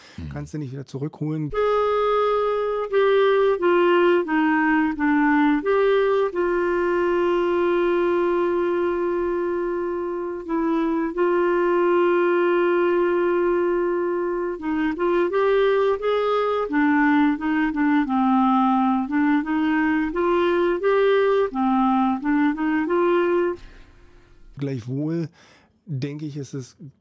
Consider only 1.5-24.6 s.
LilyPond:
\new Staff \with { instrumentName = "clarinet" } { \time 4/4 \tempo 4 = 87 gis'2 g'4 f'4 | dis'4 d'4 g'4 f'4~ | f'1~ | f'4 e'4 f'2~ |
f'2. dis'8 f'8 | g'4 gis'4 d'4 dis'8 d'8 | c'4. d'8 dis'4 f'4 | g'4 c'4 d'8 dis'8 f'4 | }